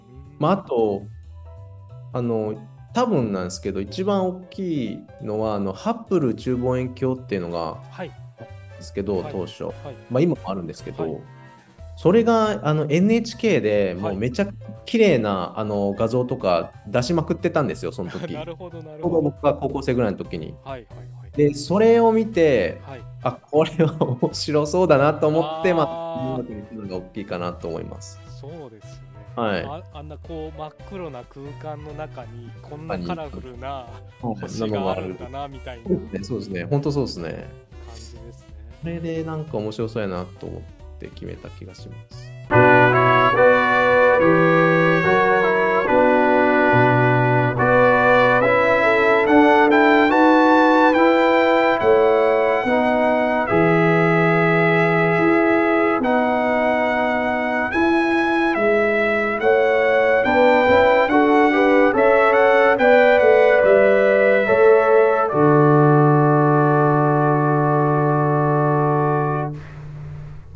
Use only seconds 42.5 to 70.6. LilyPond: <<
  \new Staff \with { instrumentName = "trumpet" } { \time 4/4 \tempo 4 = 71 b'8 cis''8 d''4 cis''2 | b'2 d''4 e''4 | fis''8 g''8 a''4 g''4 fis''4~ | fis''4 e''2. |
fis''2 gis''4 e''4 | fis''4 g''4 fis''4 e''8 fis''8 | g''8 fis''8 e''2 d''4~ | d''1 | }
  \new Staff \with { instrumentName = "horn" } { \time 4/4 fis'4 b'2 ais'4 | fis'2 b'4. a'8~ | a'4 b'2 cis''4 | b'1~ |
b'1 | cis''4 b'4 a'8 b'8 cis''4 | d''2 cis''4 a'4~ | a'1 | }
  \new Staff \with { instrumentName = "trombone" } { \time 4/4 d'8 e'8 fis'4 g'4 fis'8 e'8 | d'2 fis'4 e'4 | d'8 e'8 fis'4 e'2 | dis'4 gis'2. |
dis'2 e'2~ | e'4 d'8 e'8 fis'8 g'8 a'4 | b'2 a'4 fis'4~ | fis'1 | }
  \new Staff \with { instrumentName = "tuba" } { \time 4/4 b,4 b4 e4 fis4 | b4 b,4 b4 cis'4 | d'4 dis'4 e'4 a4 | b4 e2 e'4 |
b2 e'4 gis4 | a4 b8 cis'8 d'4 cis'4 | b8 a8 g4 a4 d4~ | d1 | }
>>